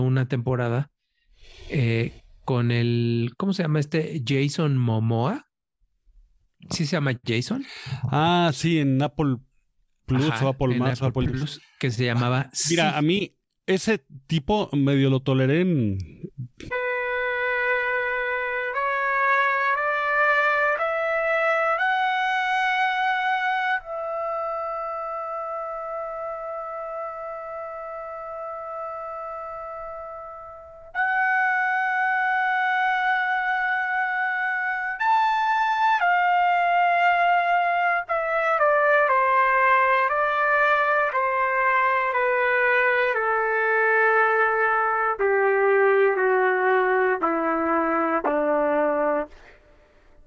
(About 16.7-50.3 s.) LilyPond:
\new Staff \with { instrumentName = "trumpet" } { \time 4/4 \tempo 4 = 59 b'2 cis''4 d''4 | e''4 fis''2 e''4~ | e''1~ | e''2 fis''2~ |
fis''2 a''4 f''4~ | f''4 e''8 d''8 c''4 d''4 | c''4 b'4 a'2 | g'4 fis'4 e'4 d'4 | }